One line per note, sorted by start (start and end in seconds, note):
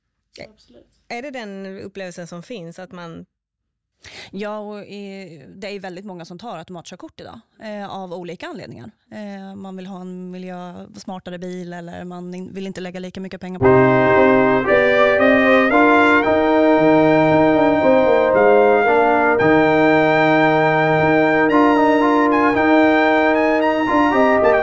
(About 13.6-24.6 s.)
13.60 14.11 C3
13.60 14.64 D#4
13.60 14.66 G4
13.60 14.67 C5
14.15 14.68 C4
14.64 15.18 B3
14.64 15.69 G4
14.64 15.43 D5
14.64 15.19 D5
15.18 15.70 C4
15.18 15.70 D#5
15.43 15.70 C5
15.70 16.22 D4
15.70 16.23 F4
15.70 17.80 A#4
15.70 16.22 F5
16.22 18.86 D#4
16.22 16.77 D#4
16.22 18.33 G5
16.77 17.29 D#3
17.30 17.54 D#4
17.54 17.80 D4
17.80 18.05 C4
17.80 18.83 C5
18.05 18.32 A#3
18.34 18.86 G#3
18.34 19.38 F5
18.83 19.38 A#3
18.83 19.39 D4
18.83 24.10 A#4
19.38 20.98 D#3
19.38 21.51 D#4
19.38 21.49 G5
20.99 21.49 D#4
21.49 22.54 D4
21.49 21.76 F4
21.49 22.28 A#5
21.76 22.00 D#4
22.00 22.53 F4
22.31 22.55 G#5
22.54 23.85 D#4
22.54 23.86 D#4
22.54 23.34 G5
23.34 23.60 G#5
23.61 24.40 A#5
23.86 24.13 D4
23.86 24.11 F4
24.11 24.39 C4
24.11 24.62 G4
24.11 24.62 D#5
24.42 24.62 A#3
24.42 24.52 A5
24.52 24.62 G5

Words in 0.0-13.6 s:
Absolut. Är det den upplevelsen som finns, att man Ja, och det är väldigt många som tar automatkörkort idag eh, av olika anledningar. Eh, man vill ha en miljösmartare bil eller man vill inte lägga lika mycket pengar